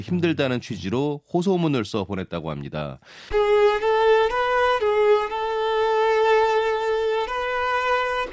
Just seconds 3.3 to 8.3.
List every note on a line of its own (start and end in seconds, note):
3.31 3.80 G#4
3.80 4.30 A4
4.30 4.80 B4
4.80 5.30 G#4
5.30 7.27 A4
7.27 8.27 B4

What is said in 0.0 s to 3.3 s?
힘들다는 취지로 호소문을 써 보냈다고 합니다.